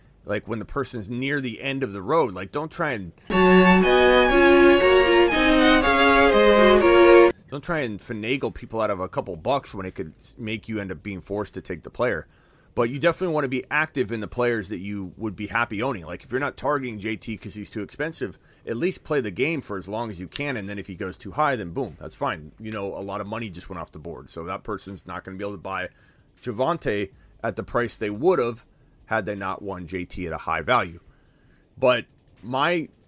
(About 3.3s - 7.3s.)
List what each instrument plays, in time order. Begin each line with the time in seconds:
3.30 cello F#3, viola F#4, violin C#5 A5
3.82 cello B3, violin D#5 G#5
4.28 cello C#4, viola F4, violin C#5
4.79 cello A#3, viola F#4, violin A#5
5.06 viola F4
5.27 viola D#4, violin D#5 G#5
5.35 cello C4
5.59 violin F#5
5.81 cello C#4, viola G#4, violin C#5 F5
6.27 cello G#3, violin C5 D#5
6.57 viola F#4
6.80 cello A#3, viola F4, violin A#4 C#5